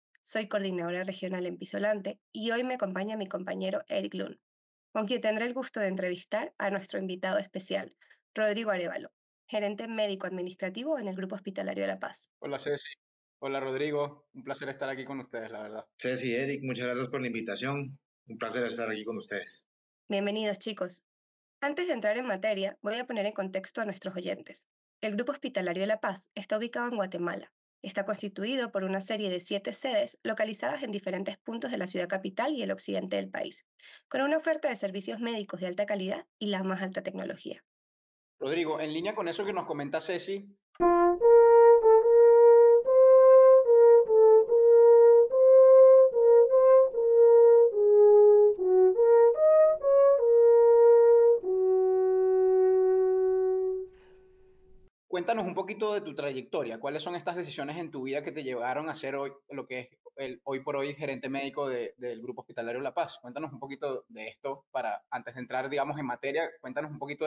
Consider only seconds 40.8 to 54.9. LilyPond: \new Staff \with { instrumentName = "horn" } { \time 4/4 \tempo 4 = 147 f'4 ais'4. a'8 ais'4~ | ais'4 c''2 ais'4 | a'4 ais'2 c''4~ | c''4 ais'4 c''4 ais'4~ |
ais'4 gis'2 fis'4 | ais'4 dis''4 cis''4 ais'4~ | ais'2 fis'2~ | fis'1 | }